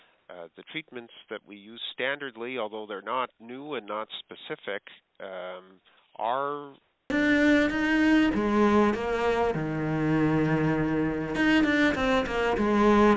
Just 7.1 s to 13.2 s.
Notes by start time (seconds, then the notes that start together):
7.10 D4
7.70 D#4
8.34 G#3
8.93 A#3
9.54 D#3
11.35 D#4
11.64 D4
11.94 C4
12.26 A#3
12.57 G#3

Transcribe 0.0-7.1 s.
uh, the treatments that we use standardly, although they're not new and not specific, um, are